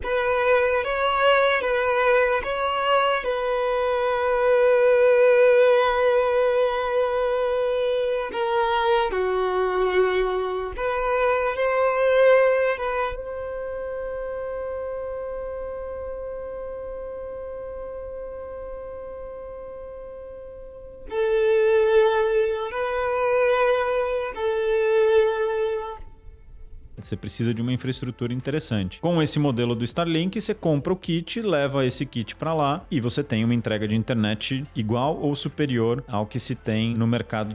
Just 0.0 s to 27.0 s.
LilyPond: \new Staff \with { instrumentName = "violin" } { \time 4/4 \tempo 4 = 74 b'4 cis''4 b'4 cis''4 | b'1~ | b'2~ b'16 ais'4 fis'8.~ | fis'4~ fis'16 b'4 c''4. b'16~ |
b'16 c''2.~ c''8.~ | c''1~ | c''2 a'2 | b'2 a'2 | }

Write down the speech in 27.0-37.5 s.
Você precisa de uma infraestrutura interessante. Com esse modelo do Starlink, você compra o kit, leva esse kit para lá e você tem uma entrega de internet igual ou superior ao que se tem no mercado